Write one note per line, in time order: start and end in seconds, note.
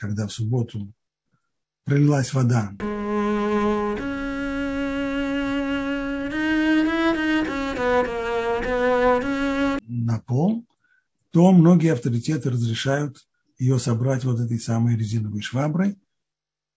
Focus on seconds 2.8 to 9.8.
2.80 3.97 G#3
3.98 6.31 C#4
6.31 6.86 D#4
6.86 7.15 E4
7.15 7.44 D#4
7.47 7.76 C#4
7.76 8.05 B3
8.05 8.63 A#3
8.64 9.21 B3
9.21 9.79 C#4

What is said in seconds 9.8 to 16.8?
на пол, то многие авторитеты разрешают ее собрать вот этой самой резиновой шваброй.